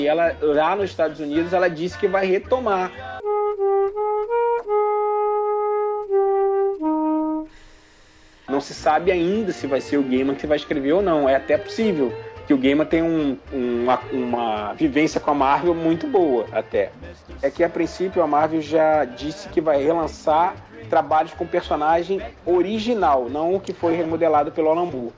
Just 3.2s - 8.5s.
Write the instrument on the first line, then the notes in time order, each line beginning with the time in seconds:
saxophone
3.20 G#4
3.54 G4
3.91 G#4
4.25 A#4
4.64 G#4
6.05 G4
6.76 D#4